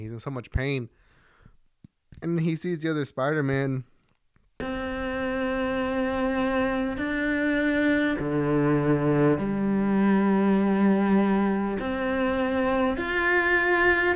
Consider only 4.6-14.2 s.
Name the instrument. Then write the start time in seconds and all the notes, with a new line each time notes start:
cello
4.60 C4
6.97 D4
8.19 D3
9.37 G3
11.79 C4
12.97 F4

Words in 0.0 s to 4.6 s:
He's in so much pain. And he sees the other Spider-Man.